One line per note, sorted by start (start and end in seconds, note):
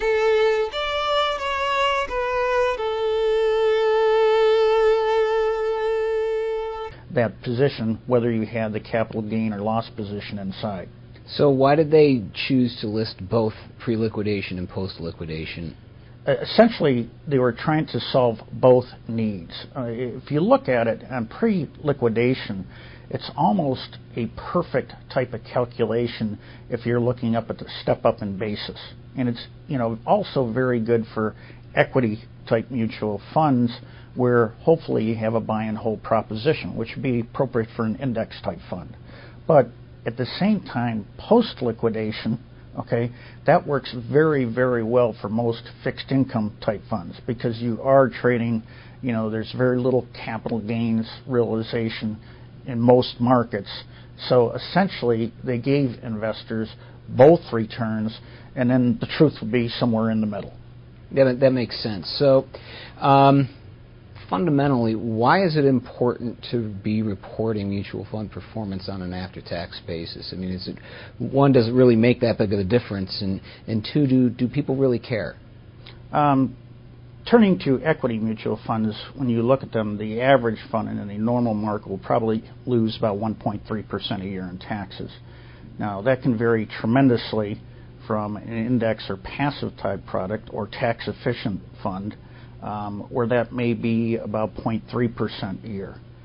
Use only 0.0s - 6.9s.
0.00 0.69 A4
0.72 1.38 D5
1.38 2.07 C#5
2.08 2.77 B4
2.77 6.91 A4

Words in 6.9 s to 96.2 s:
that position, whether you had the capital gain or loss position inside. So why did they choose to list both pre-liquidation and post-liquidation? Essentially, they were trying to solve both needs. Uh, if you look at it on pre-liquidation, it's almost a perfect type of calculation if you're looking up at the step up in basis. And it's you know also very good for equity type mutual funds where hopefully you have a buy and hold proposition, which would be appropriate for an index type fund. But at the same time, post liquidation, okay, that works very, very well for most fixed income type funds because you are trading, you know, there's very little capital gains realization in most markets. So essentially, they gave investors both returns, and then the truth would be somewhere in the middle. That, that makes sense. So, um, fundamentally, why is it important to be reporting mutual fund performance on an after-tax basis? I mean, is it one does it really make that big of a difference, and and two, do do people really care? Um, turning to equity mutual funds, when you look at them, the average fund in a normal market will probably lose about 1.3% a year in taxes. Now, that can vary tremendously from an index or passive type product or tax efficient fund, Um, where that may be about 0.3% a year.